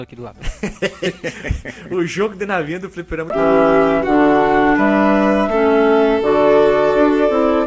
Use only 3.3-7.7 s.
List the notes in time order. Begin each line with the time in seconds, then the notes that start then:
3.30 E3 C#4 G4 E5
4.02 D3 D4 F#4 F#5
4.76 G3 B4 E5
5.47 A3 C#4 A4
6.21 D3 F#4 D5
6.94 D4
7.29 C4 E4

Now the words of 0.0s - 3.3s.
aqui do lado. o jogo de navinha do Fliperama